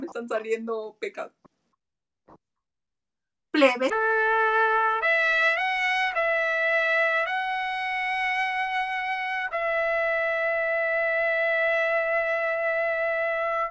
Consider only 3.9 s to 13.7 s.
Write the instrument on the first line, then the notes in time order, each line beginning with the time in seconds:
trumpet
3.90 A4
5.01 E5
5.57 F#5
6.15 E5
7.25 F#5
9.51 E5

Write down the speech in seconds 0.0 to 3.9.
me están saliendo pecados. Plebe,